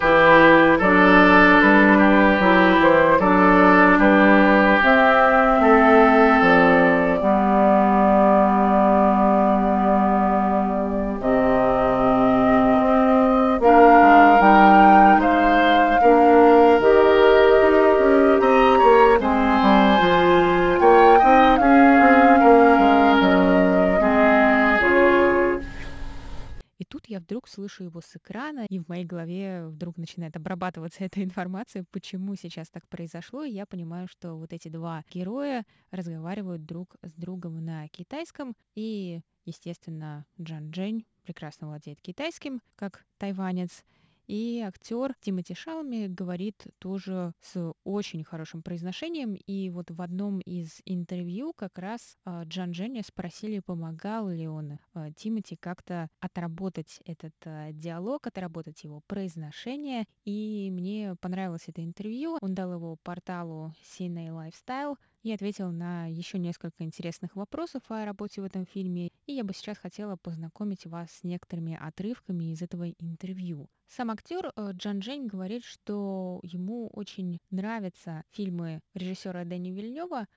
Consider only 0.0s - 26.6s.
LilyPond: <<
  \new Staff \with { instrumentName = "flute" } { \time 4/4 \tempo 4 = 75 b'4 d''4 b'4. c''8 | d''4 b'4 e''2 | d''1~ | d''2 dis''2~ |
dis''4 f''4 g''4 f''4~ | f''4 dis''2 ais''4 | gis''2 g''4 f''4~ | f''4 dis''2 cis''4 | }
  \new Staff \with { instrumentName = "oboe" } { \time 4/4 g'4 a'4. g'4. | a'4 g'2 a'4~ | a'4 g'2.~ | g'1~ |
g'4 ais'2 c''4 | ais'2. dis''8 cis''8 | c''2 cis''8 dis''8 gis'4 | ais'2 gis'2 | }
  \new Staff \with { instrumentName = "clarinet" } { \time 4/4 e'4 d'2 e'4 | d'2 c'2~ | c'4 b2.~ | b2 c'2~ |
c'4 d'4 dis'2 | d'4 g'2. | c'4 f'4. dis'8 cis'4~ | cis'2 c'4 f'4 | }
  \new Staff \with { instrumentName = "bassoon" } { \time 4/4 e4 fis4 g4 fis8 e8 | fis4 g4 c'4 a4 | f4 g2.~ | g2 c2 |
c'4 ais8 gis8 g4 gis4 | ais4 dis4 dis'8 cis'8 c'8 ais8 | gis8 g8 f4 ais8 c'8 cis'8 c'8 | ais8 gis8 fis4 gis4 cis4 | }
>>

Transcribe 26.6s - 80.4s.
И тут я вдруг слышу его с экрана, и в моей голове вдруг начинает обрабатываться эта информация, почему сейчас так произошло, и я понимаю, что вот эти два героя разговаривают друг с другом на китайском, и, естественно, Джан Джень прекрасно владеет китайским, как тайванец, и актер Тимоти Шалми говорит тоже с очень хорошим произношением. И вот в одном из интервью как раз а, Джан Дженя спросили, помогал ли он а, Тимоти как-то отработать этот а, диалог, отработать его произношение. И мне понравилось это интервью. Он дал его порталу CNA Lifestyle и ответил на еще несколько интересных вопросов о работе в этом фильме. И я бы сейчас хотела познакомить вас с некоторыми отрывками из этого интервью. Сам актер э, Джан Джень говорит, что ему очень нравятся фильмы режиссера Дэни Вильнева.